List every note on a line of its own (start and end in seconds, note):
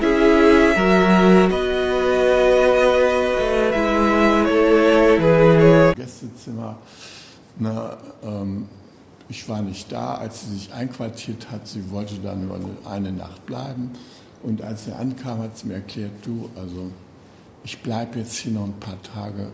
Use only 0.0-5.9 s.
0.00 0.75 C#4
0.00 0.74 E4
0.00 0.75 G#4
0.00 1.49 E5
0.75 1.49 F#3
0.75 3.72 F#4
0.75 1.50 A#4
1.49 3.34 B3
1.49 4.47 B4
1.49 3.71 D#5
3.39 3.74 A3
3.71 4.48 G#3
3.71 5.94 E4
3.71 4.44 E5
4.44 5.17 A3
4.44 5.21 A4
4.44 5.18 C#5
5.17 5.91 E3
5.17 5.94 G#4
5.17 5.57 B4
5.60 5.94 C#5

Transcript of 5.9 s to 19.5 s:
Gästezimmer. Ne, ähm, ich war nicht da, als sie sich einquartiert hat. Sie wollte dann nur eine Nacht bleiben. Und als sie ankam, hat sie mir erklärt, du, also ich bleibe jetzt hier noch ein paar Tage.